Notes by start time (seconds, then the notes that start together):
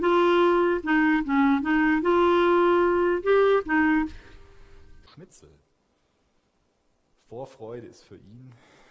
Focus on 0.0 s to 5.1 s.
0.00 F4
0.83 D#4
1.24 C#4
1.61 D#4
2.01 F4
3.23 G4
3.65 D#4